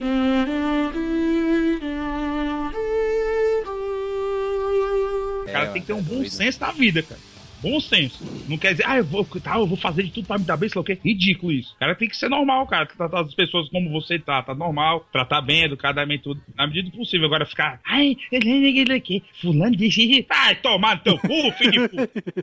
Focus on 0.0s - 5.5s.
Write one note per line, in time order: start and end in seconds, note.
0.00 0.46 C4
0.46 0.91 D4
0.93 1.81 E4
1.81 2.71 D4
2.73 3.64 A4
3.64 5.46 G4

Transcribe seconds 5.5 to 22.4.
É, o cara tem que ter um é bom doido. senso da vida, cara. Bom senso. Não quer dizer, ah, eu vou, tá, eu vou fazer de tudo pra me dar bem, sei lá o quê. Ridículo isso. O cara tem que ser normal, cara. Tratar as pessoas como você trata, normal. Tratar bem, educadamente, tudo. Na medida do possível. Agora ficar, ai, ele aqui, fulano de. Ai, tomar no teu cu, filho de puta.